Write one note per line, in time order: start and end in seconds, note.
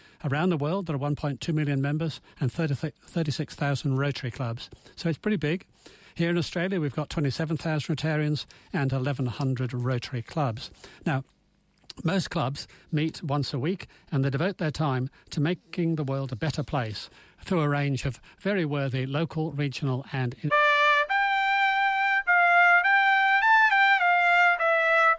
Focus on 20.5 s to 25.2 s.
20.50 21.08 D5
21.09 22.25 G5
22.26 22.83 F5
22.83 23.41 G5
23.41 23.70 A5
23.70 23.99 G5
23.99 24.58 F5
24.58 25.17 E5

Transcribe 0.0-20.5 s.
Around the world, there are 1.2 million members and 30, 36,000 Rotary clubs. So it's pretty big. Here in Australia, we've got 27,000 Rotarians and 1,100 Rotary clubs. Now, most clubs meet once a week and they devote their time to making the world a better place through a range of very worthy local, regional, and